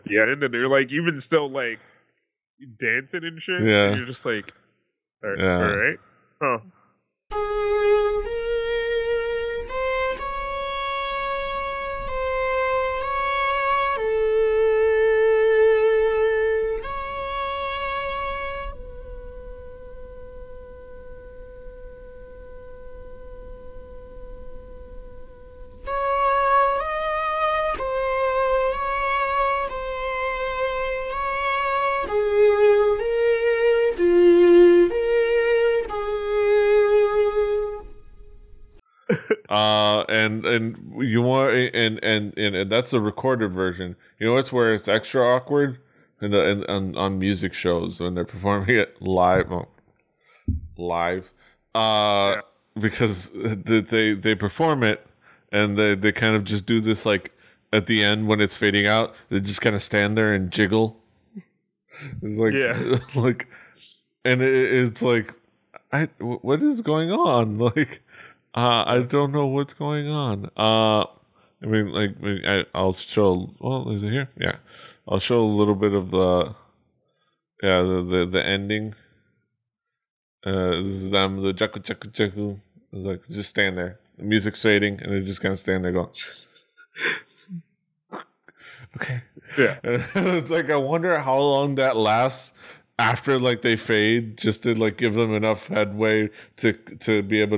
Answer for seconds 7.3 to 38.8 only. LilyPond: \new Staff \with { instrumentName = "viola" } { \time 4/4 \tempo 4 = 63 gis'4 ais'4. c''8 cis''4~ | cis''4 c''4 cis''4 a'4~ | a'2 cis''2 | b'1~ |
b'2.~ b'8 cis''8~ | cis''8 dis''4 c''4 cis''4 c''8~ | c''4 cis''4 gis'4 ais'4 | f'4 ais'4 gis'2 | }